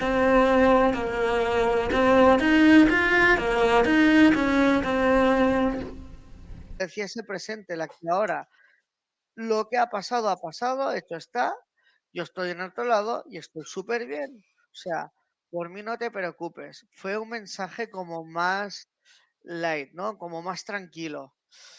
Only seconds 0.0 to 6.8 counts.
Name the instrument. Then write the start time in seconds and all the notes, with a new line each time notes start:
cello
0.00 C4
0.93 A#3
1.92 C4
2.39 D#4
2.89 F4
3.37 A#3
3.84 D#4
4.34 C#4
4.83 C4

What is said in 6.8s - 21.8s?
decía, ese presente, la que ahora. Lo que ha pasado, ha pasado, esto está. Yo estoy en otro lado y estoy súper bien. O sea, por mí no te preocupes. Fue un mensaje como más light, ¿no? Como más tranquilo.